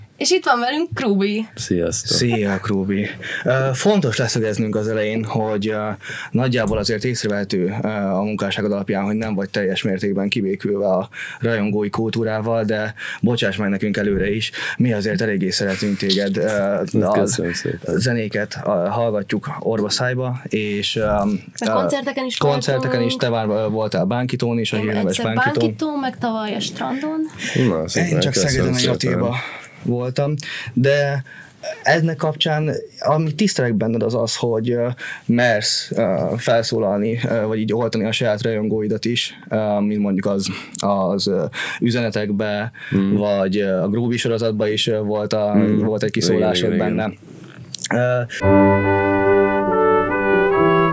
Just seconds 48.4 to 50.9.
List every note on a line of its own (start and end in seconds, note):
48.40 49.24 G2
48.40 48.82 G3
48.40 48.82 D4
48.40 49.66 B4
48.82 50.50 D4
48.82 49.66 G4
49.24 49.65 G3
49.65 50.07 F#3
49.65 50.06 A4
49.65 50.09 A4
50.06 50.28 G3
50.06 50.90 G4
50.06 50.50 B4
50.31 50.52 F#3
50.50 50.93 E3
50.50 50.92 E4
50.50 50.93 C#5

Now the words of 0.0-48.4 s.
és itt van velünk Krúbi. Sziasztok. Szia, Krúbi. Fontos leszögeznünk az elején, hogy nagyjából azért észrevehető a munkásságod alapján, hogy nem vagy teljes mértékben kibékülve a rajongói kultúrával, de bocsáss meg nekünk előre is, mi azért eléggé szeretünk téged. A zenéket hallgatjuk orva szájba, és a koncerteken is koncerteken is, te már voltál Bánkitón is, a hírneves Bánkitón. Bánkitón, meg tavaly a strandon. Na, Én csak Szegeden a Attiba voltam, de ennek kapcsán, ami tisztelek benned az az, hogy mersz felszólalni, vagy így oltani a saját rajongóidat is, mint mondjuk az, az üzenetekbe, mm. vagy a Groovy sorozatban is volt, a, mm. volt egy kiszólásod benne. Igen.